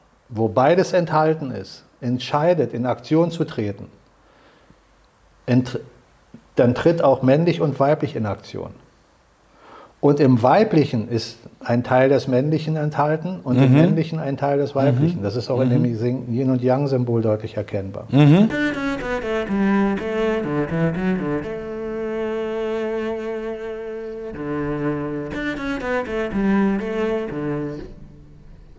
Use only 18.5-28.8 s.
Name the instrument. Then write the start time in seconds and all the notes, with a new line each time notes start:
cello
18.50 D4
18.74 C#4
19.01 B3
19.22 A3
19.48 G3
19.99 A3
20.44 D3
20.70 E3
20.95 F#3
21.19 D3
21.43 A3
24.33 D3
25.34 D4
25.57 C#4
25.81 B3
26.06 A3
26.32 G3
26.79 A3
27.30 D3